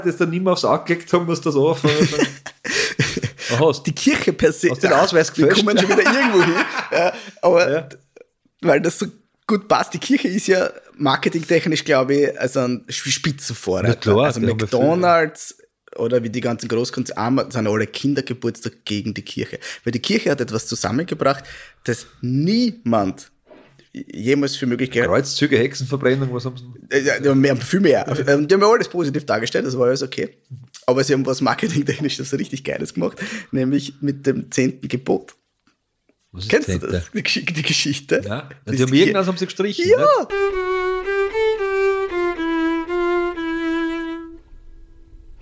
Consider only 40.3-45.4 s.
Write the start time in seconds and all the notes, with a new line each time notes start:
40.30 G4
40.53 F#4
41.05 G4
41.32 A4
41.58 G4
42.10 F4
42.37 E4
42.87 F4
43.35 E4